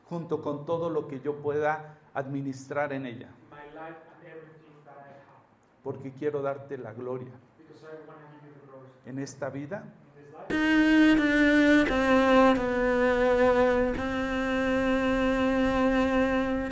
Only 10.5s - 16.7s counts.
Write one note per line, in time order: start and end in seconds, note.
10.50 11.17 D#4
11.17 11.86 D4
11.89 12.56 C4
12.56 13.94 B3
13.97 16.71 C4